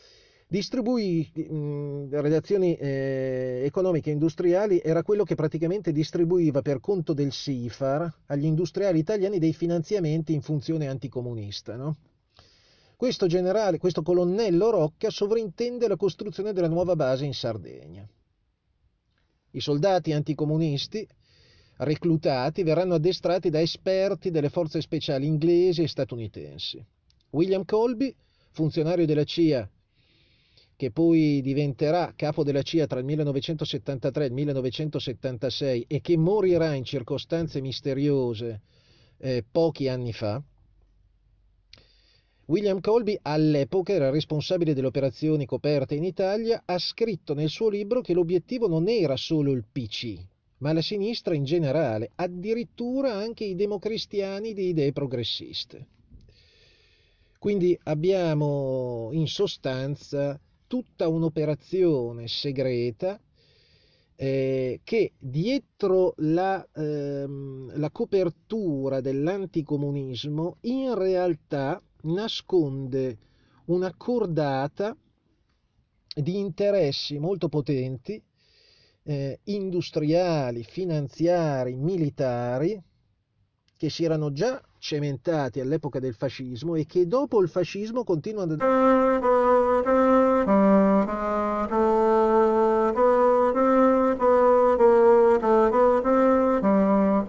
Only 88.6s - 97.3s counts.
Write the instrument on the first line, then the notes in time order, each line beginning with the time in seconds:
bassoon
88.60 C4
89.21 B3
89.85 C4
90.46 G3
91.06 G#3
91.69 A3
92.94 B3
93.53 C4
94.18 B3
94.77 A#3
95.41 A3
95.70 B3
96.03 C4
96.61 G3